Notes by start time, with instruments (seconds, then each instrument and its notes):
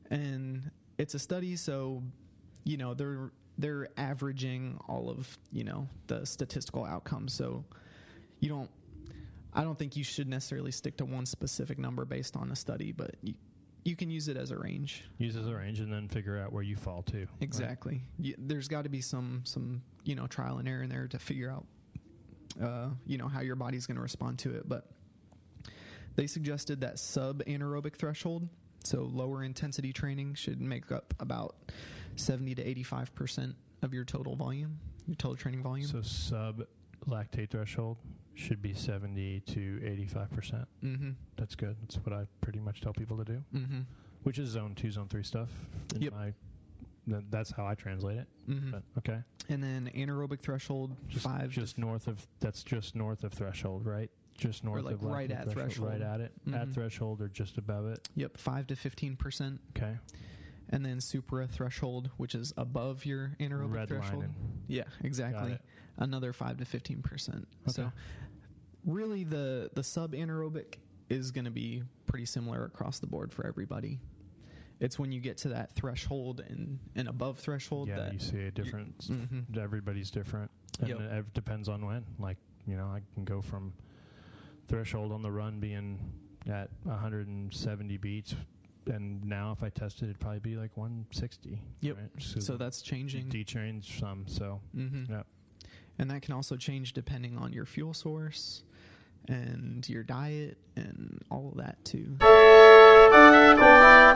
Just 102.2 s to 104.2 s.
102.20 tuba A3, trombone A4, oboe C#5, clarinet E5
103.10 tuba D4, oboe D5, clarinet F#5
103.32 oboe E5
103.56 tuba B3, trombone D4, oboe D5, clarinet G5
103.81 trombone E4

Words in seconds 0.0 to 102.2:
and it's a study, so you know they're they're averaging all of you know the statistical outcomes. So you don't. I don't think you should necessarily stick to one specific number based on a study, but you, you can use it as a range. Uses a range and then figure out where you fall to. Exactly. Y there's got to be some some you know trial and error in there to figure out uh, you know how your body's going to respond to it. But they suggested that sub anaerobic threshold, so lower intensity training, should make up about seventy to eighty five percent of your total volume, your total training volume. So sub lactate threshold should be 70 to 85%. mm-hmm. That's good. That's what I pretty much tell people to do, Mm-hmm. which is zone 2, zone 3 stuff. In Yep. my, that's how I translate it. Mm-hmm. But okay. And then anaerobic threshold Just, five. just north of that's just north of threshold, right? Just north like of right at threshold. Right at it. At Mhm. threshold or just above it. Yep, five to fifteen percent. Okay. And then supra threshold, which is above your anaerobic Red threshold. lining. Yeah, exactly. Another five to fifteen percent. Okay. So really, the the sub anaerobic is going to be pretty similar across the board for everybody. It's when you get to that threshold and and above threshold Yeah, that you see a difference. Mhm. Everybody's different, and Yep. it depends on when. Like you know, I can go from threshold on the run being at 170 beats, and now if I tested, it'd probably be like 160. Yep. right? so that's changing. dechanged some. So Mhm. yeah, And that can also change depending on your fuel source and your diet and all of that too.